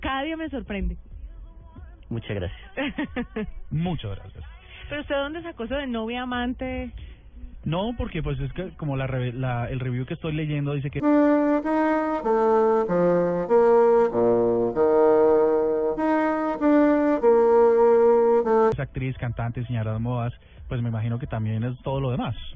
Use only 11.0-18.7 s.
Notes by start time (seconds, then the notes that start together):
11.00 D4
11.63 D#4
12.23 A3
12.88 F3
13.47 A#3
14.10 A#2
14.74 D#3
15.96 D#4
16.59 D4
17.21 A#3
18.43 A3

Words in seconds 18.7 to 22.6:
es actriz, cantante, diseñadora de modas, pues me imagino que también es todo lo demás,